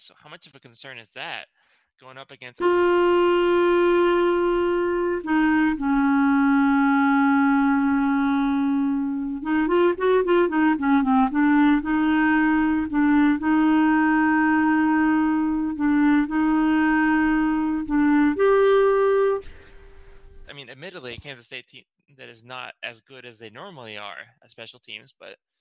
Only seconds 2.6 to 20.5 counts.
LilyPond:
\new Staff \with { instrumentName = "clarinet" } { \time 4/4 \tempo 4 = 114 f'1~ | f'4 dis'4 cis'2~ | cis'1~ | cis'4 dis'8 f'8 fis'8 f'8 dis'8 cis'8 |
c'8 d'4 dis'2 d'8~ | d'8 dis'2.~ dis'8~ | dis'4 d'4 dis'2~ | dis'4 d'4 g'2 | }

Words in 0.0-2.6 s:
So, how much of a concern is that going up against?